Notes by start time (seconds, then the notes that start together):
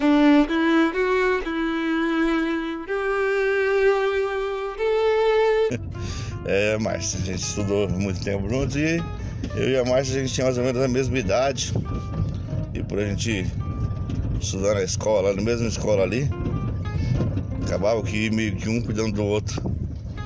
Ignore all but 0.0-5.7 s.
0.00 D4
0.48 E4
0.93 F#4
1.45 E4
2.87 G4
4.77 A4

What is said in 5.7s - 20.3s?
é, mas a gente estudou muito tempo juntos e eu e a Márcia a gente tinha mais ou menos a mesma idade. E por a gente estudar na escola, na mesma escola ali, acabava que meio que um cuidando do outro,